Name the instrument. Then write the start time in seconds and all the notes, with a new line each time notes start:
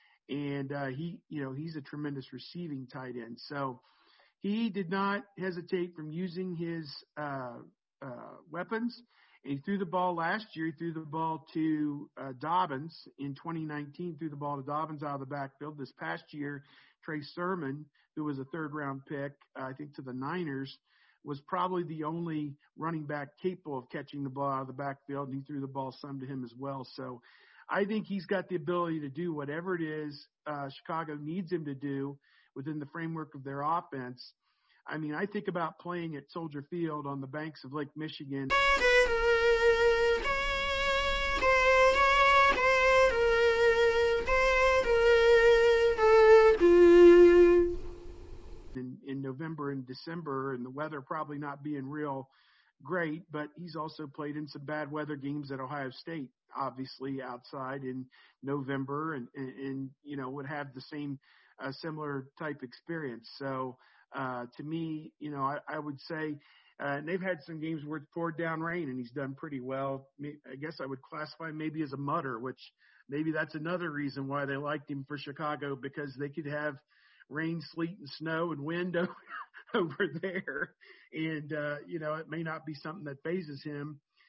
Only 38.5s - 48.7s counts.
viola
38.50 C#5
38.80 B4
39.06 A#4
40.24 C#5
41.41 C5
41.94 C#5
42.56 C5
43.10 A#4
44.27 C5
44.84 A#4
45.97 A4
46.60 F4